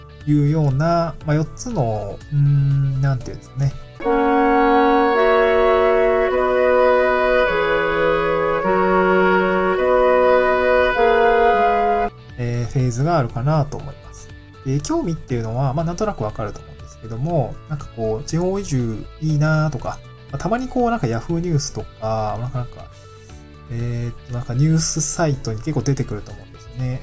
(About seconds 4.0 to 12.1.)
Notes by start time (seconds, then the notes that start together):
4.00 A#3 C#4 C#5 F#5
5.14 F#4 E5
6.29 B3 B4 D#5
7.46 E3 G#4 C#5
8.62 F#3 F#4 A#4
9.76 B3 B4 D#5
10.94 A#3 G#4 F5
11.53 G#3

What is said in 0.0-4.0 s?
いうような、まあ、4つの、うん、なんていうんですかね、